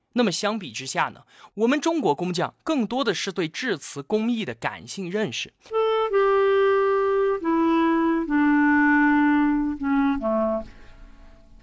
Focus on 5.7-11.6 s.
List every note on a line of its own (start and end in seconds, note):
5.70 6.10 A4
6.10 7.40 G4
7.40 8.26 E4
8.26 9.77 D4
9.77 10.19 C#4
10.19 10.62 A3